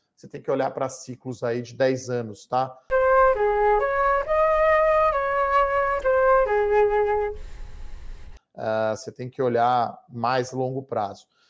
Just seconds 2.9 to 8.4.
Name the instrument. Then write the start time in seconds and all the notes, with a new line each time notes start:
flute
2.90 C5
3.35 G#4
3.79 C#5
4.26 D#5
5.12 C#5
6.03 C5
6.46 G#4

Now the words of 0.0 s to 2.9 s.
você tem que olhar para ciclos aí de 10 anos, tá?